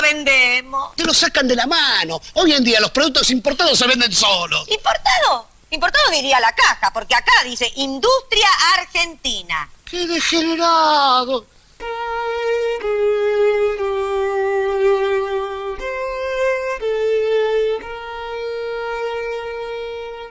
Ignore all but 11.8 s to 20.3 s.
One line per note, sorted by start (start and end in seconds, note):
11.80 12.80 A#4
12.81 13.78 G#4
13.78 15.78 G4
15.80 16.80 C5
16.80 17.80 A4
17.81 20.30 A#4